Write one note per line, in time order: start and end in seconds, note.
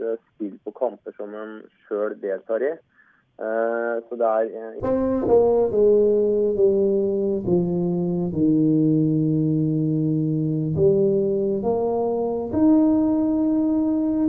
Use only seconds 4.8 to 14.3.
4.82 5.27 C4
5.28 5.71 A#3
5.71 6.56 G#3
6.56 7.44 G3
7.46 8.32 F3
8.32 10.75 D#3
10.76 11.63 G3
11.63 12.51 A#3
12.52 14.29 D#4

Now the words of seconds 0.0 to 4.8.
eh, spill på kamper som en sjøl deltar i. Eh, Så det er eh,